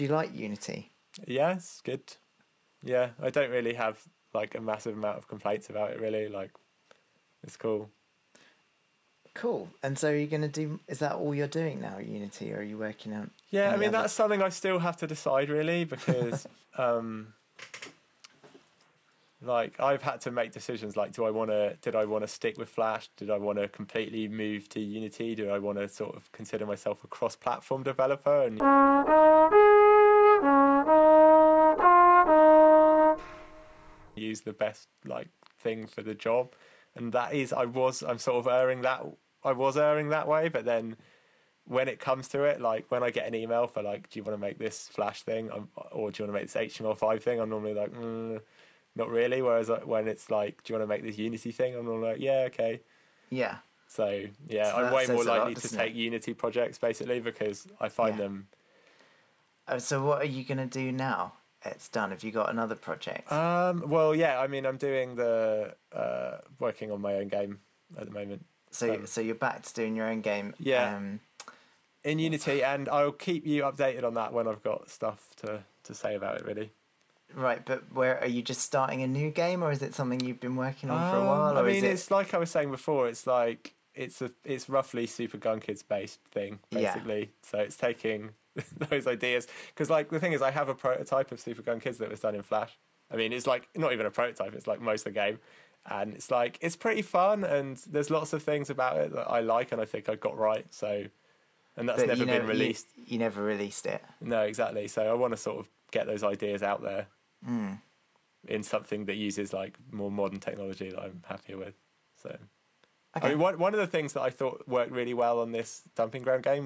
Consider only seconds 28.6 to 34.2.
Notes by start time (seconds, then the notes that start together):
28.60 C#4
29.07 D#4
29.51 G#4
30.41 C#4
30.86 D#4
31.81 F4
32.26 D#4